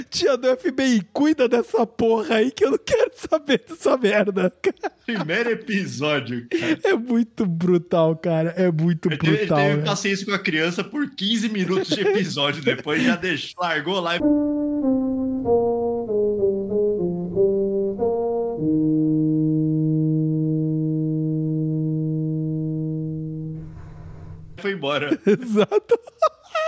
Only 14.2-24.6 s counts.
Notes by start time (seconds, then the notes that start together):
14.20 D4
14.81 C4
15.44 A#3
16.07 G#3
16.38 G3
16.69 G#3
16.98 F3
17.34 G3
17.98 A#3
18.58 D#3